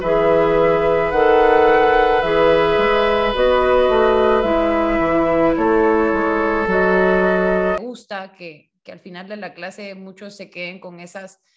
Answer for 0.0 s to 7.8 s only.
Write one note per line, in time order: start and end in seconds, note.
0.00 1.11 E3
0.00 1.14 G#4
0.00 5.56 B4
0.00 1.10 E5
1.10 2.22 D#3
1.10 2.23 A4
1.10 2.22 F#5
2.22 2.77 E3
2.22 3.34 G#4
2.22 3.33 E5
2.77 3.33 G#3
3.34 3.89 B3
3.34 4.43 F#4
3.34 4.41 D#5
3.89 4.43 A3
4.41 4.98 G#3
4.41 6.65 E4
4.41 5.52 E5
4.99 5.54 E3
5.56 6.12 A3
5.56 7.78 A4
5.56 6.67 C#5
6.12 6.66 G#3
6.66 7.78 F#3
6.66 7.78 F#4
6.66 7.78 D#5